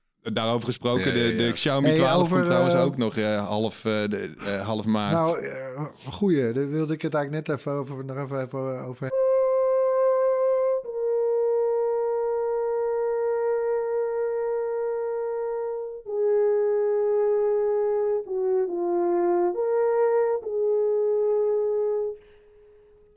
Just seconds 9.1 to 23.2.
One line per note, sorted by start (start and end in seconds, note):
9.10 10.84 C5
10.84 16.05 A#4
16.05 18.23 G#4
18.26 18.67 F#4
18.67 19.54 F4
19.54 20.41 A#4
20.42 22.16 G#4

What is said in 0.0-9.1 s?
Daarover gesproken, Ja, de, ja, de. Xiaomi Hey, 12 over, komt trouwens eh, ook nog eh, half, eh, de, half maart. Nou, eh, goeie, daar wilde ik het eigenlijk net even over, nog even, even over